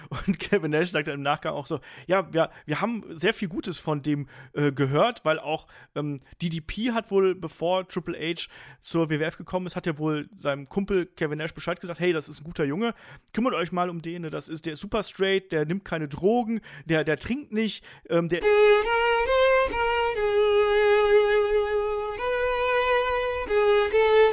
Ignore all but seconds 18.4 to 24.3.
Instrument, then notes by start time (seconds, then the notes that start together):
violin
18.42 G#4
18.84 A#4
19.26 C5
19.71 A#4
20.14 G#4
22.17 B4
23.47 G#4
23.91 A4